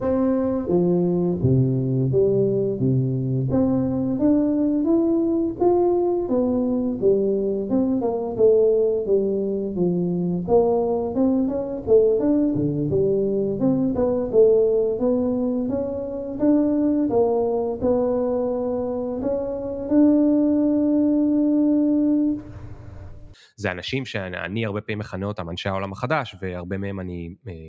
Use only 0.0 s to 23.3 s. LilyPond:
\new Staff \with { instrumentName = "tuba" } { \time 4/4 \tempo 4 = 86 c'4 f4 c4 g4 | c4 c'4 d'4 e'4 | f'4 b4 g4 c'8 ais8 | a4 g4 f4 ais4 |
c'8 cis'8 a8 d'8 d8 g4 c'8 | b8 a4 b4 cis'4 d'8~ | d'8 ais4 b2 cis'8~ | cis'8 d'2.~ d'8 | }